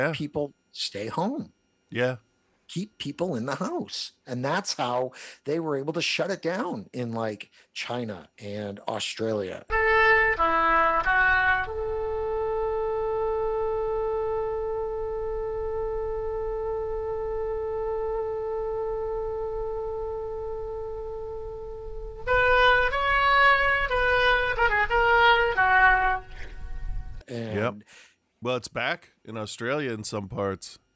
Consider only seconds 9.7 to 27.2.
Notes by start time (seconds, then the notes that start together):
9.70 A4
10.37 E4
11.04 F#4
11.67 A4
22.26 B4
22.91 C#5
23.89 B4
24.57 A#4
24.69 G#4
24.89 A#4
25.55 F#4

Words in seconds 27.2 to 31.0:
And Well, it's back in Australia in some parts.